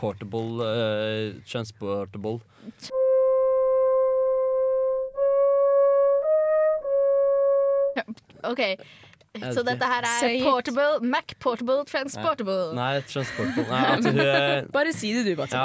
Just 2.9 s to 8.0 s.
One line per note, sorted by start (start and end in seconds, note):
2.90 5.14 C5
5.14 6.22 C#5
6.22 6.78 D#5
6.81 7.93 C#5